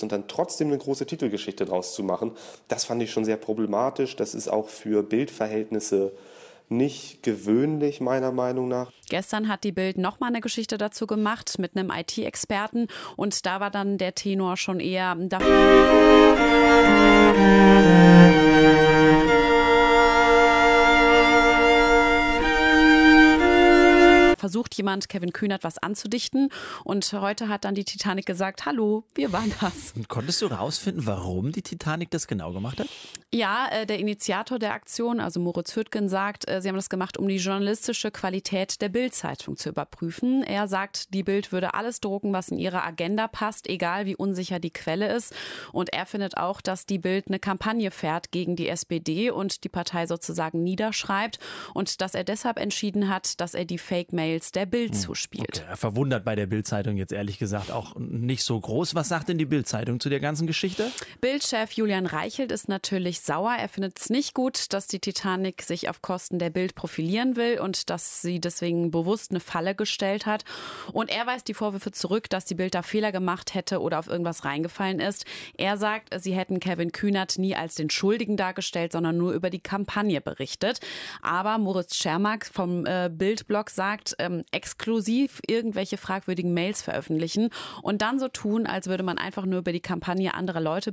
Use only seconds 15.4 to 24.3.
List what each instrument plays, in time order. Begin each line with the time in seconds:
15.40 cello C4, viola D#4, violin G4 D#5
15.88 violin D#4, viola G#4
16.35 cello A#3, viola D4, violin A#4 F5
16.86 cello G#3
17.33 cello G3, viola D#4, violin G5
17.84 cello F3
18.32 cello D#3
19.25 cello A#3, viola D4, violin F5
22.41 cello D#4, viola D#4, violin G5
23.38 cello D4, viola F4, violin F5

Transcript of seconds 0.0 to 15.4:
und dann trotzdem eine große Titelgeschichte draus zu machen, das fand ich schon sehr problematisch. Das ist auch für Bildverhältnisse nicht gewöhnlich, meiner Meinung nach. Gestern hat die Bild nochmal eine Geschichte dazu gemacht mit einem IT-Experten und da war dann der Tenor schon eher, da